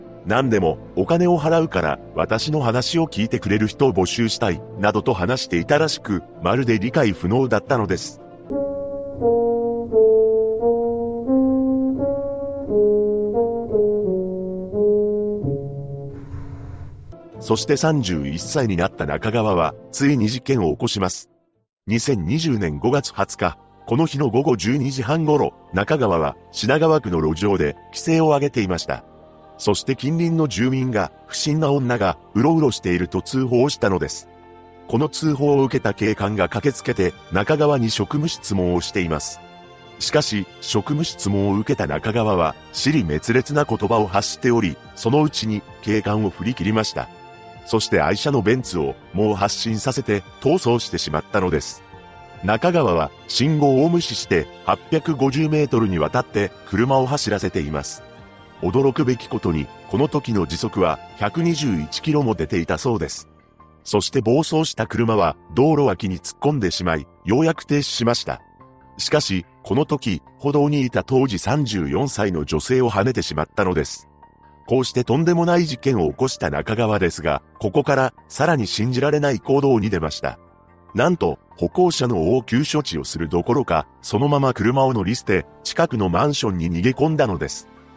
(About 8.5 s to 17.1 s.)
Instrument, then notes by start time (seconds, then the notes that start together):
tuba
8.50 C#4
9.21 A#3
9.91 A3
10.59 A#3
11.26 C4
11.98 C#4
12.68 G#3
13.33 A#3
13.71 G#3
14.04 F#3
14.72 G#3
15.43 C#3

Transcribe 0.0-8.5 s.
何でもお金を払うから私の話を聞いてくれる人を募集したい、などと話していたらしく、まるで理解不能だったのです。